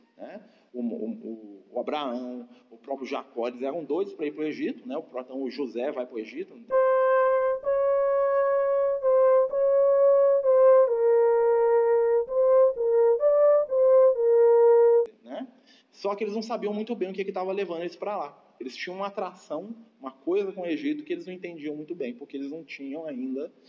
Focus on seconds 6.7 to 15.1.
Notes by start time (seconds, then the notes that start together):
6.70 C5
7.63 C#5
9.02 C5
9.50 C#5
10.43 C5
10.87 A#4
12.27 C5
12.76 A#4
13.19 D5
13.69 C5
14.15 A#4